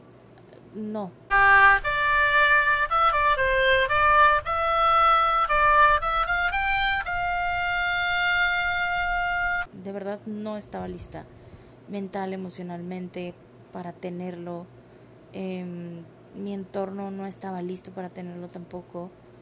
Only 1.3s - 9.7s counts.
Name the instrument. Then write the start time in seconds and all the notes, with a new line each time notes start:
oboe
1.30 G4
1.84 D5
2.89 E5
3.12 D5
3.37 C5
3.88 D5
4.45 E5
5.48 D5
6.01 E5
6.26 F5
6.51 G5
7.05 F5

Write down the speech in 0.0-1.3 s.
No,